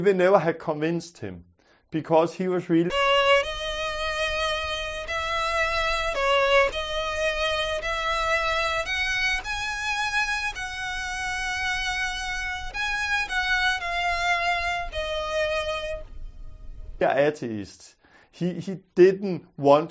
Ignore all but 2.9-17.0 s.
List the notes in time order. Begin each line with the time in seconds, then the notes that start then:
2.90 C#5
3.43 D#5
5.07 E5
6.14 C#5
6.72 D#5
7.81 E5
8.85 F#5
9.44 G#5
10.55 F#5
12.73 G#5
13.28 F#5
13.80 F5
14.92 D#5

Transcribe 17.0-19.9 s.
an atheist. He, he didn't want